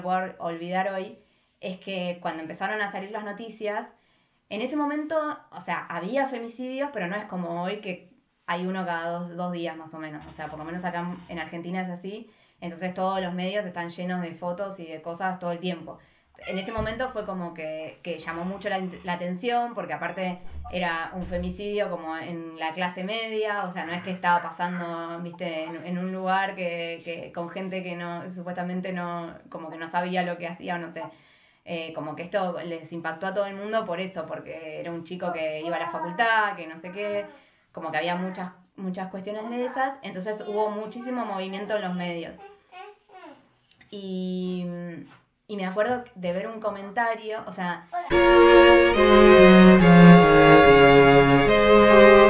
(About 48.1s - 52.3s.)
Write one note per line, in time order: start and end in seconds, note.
48.10 48.94 A#3
48.10 48.95 F4
48.10 48.96 A#4
48.10 48.93 C#5
48.93 49.37 G#3
48.93 49.78 F#4
48.93 49.80 C5
48.93 49.77 D#5
49.37 49.79 F#3
49.78 50.21 F3
49.78 51.89 G#4
49.78 51.48 C#5
49.78 51.48 F5
50.21 50.63 D#3
50.65 51.45 C#3
51.45 52.30 G#3
51.45 52.30 C5
51.45 52.30 D#5
51.89 52.30 G4